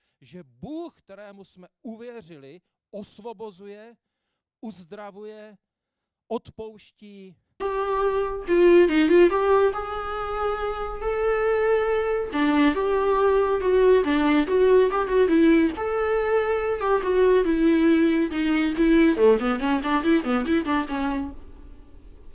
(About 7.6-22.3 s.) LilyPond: \new Staff \with { instrumentName = "viola" } { \time 4/4 \tempo 4 = 140 g'2 f'4 dis'8 f'8 | g'4 gis'2. | a'2. d'4 | g'2 fis'4 d'4 |
fis'4 g'8 fis'8 e'4 a'4~ | a'4. g'8 fis'4 e'4~ | e'4 dis'4 e'4 a8 b8 | cis'8 d'8 e'8 b8 e'8 d'8 cis'4 | }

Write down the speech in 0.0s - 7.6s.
že Bůh, kterému jsme uvěřili, osvobozuje, uzdravuje, odpouští,